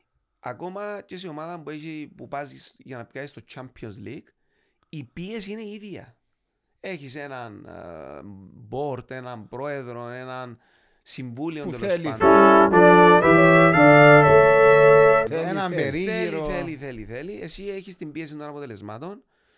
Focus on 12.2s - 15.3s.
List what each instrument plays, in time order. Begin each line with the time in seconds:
12.20 tuba G3, trombone C#4, horn E4, trumpet A4
12.71 tuba F3, trombone D4, horn A4, trumpet D5
13.20 tuba E3, trombone G4, horn B4, trumpet E5
13.34 horn C#5
13.72 tuba D3, trombone A4, horn D5, trumpet F5
14.23 tuba A3, horn C#5, trumpet E5